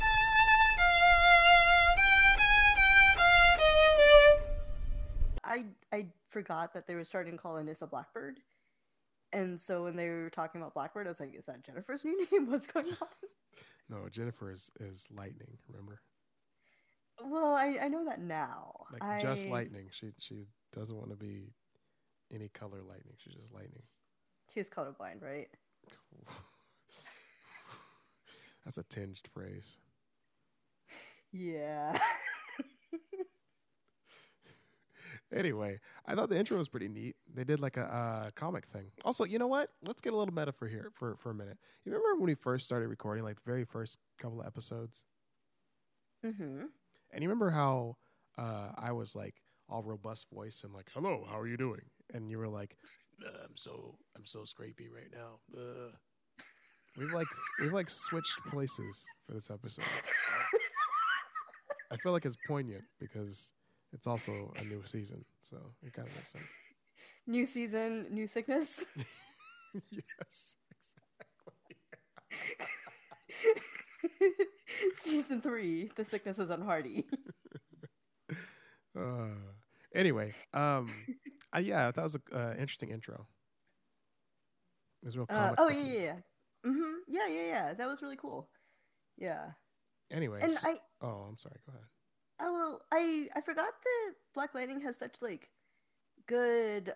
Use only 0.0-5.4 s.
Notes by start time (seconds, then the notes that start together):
0.00 A5
0.77 F5
1.96 G5
2.38 G#5
2.75 G5
3.17 F5
3.58 D#5
3.97 D5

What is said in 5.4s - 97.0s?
I I forgot that they were starting to call Anissa Blackbird, and so when they were talking about Blackbird, I was like, "Is that Jennifer's new name? What's going on?" No, Jennifer is, is lightning. Remember, Well, I, I know that now. like just lightning. She she doesn't want to be any color lightning. She's just lightning. She's colorblind, right? That's a tinged phrase. Yeah. Anyway, I thought the intro was pretty neat. They did like a uh, comic thing. Also, you know what? Let's get a little meta for here for for a minute. You remember when we first started recording, like the very first couple of episodes, mm-hmm. and you remember how uh, I was like all robust voice and like, "Hello, how are you doing?" And you were like, "Uh, "I'm so I'm so scrapey right now." Uh. We've like we've like switched places for this episode. I feel like it's poignant because it's also a new season, so it kind of makes sense. New season, new sickness. yes, season three, the sickness is unhardy. Uh, anyway, um, uh, yeah, that was an uh, interesting intro. It was real. Uh, Comic oh yeah, yeah, yeah. Mm-hmm. Yeah, yeah, yeah. That was really cool. Yeah, Anyways, and I, oh, I'm sorry. Go ahead. Oh well, I, I forgot that Black Lightning has such like good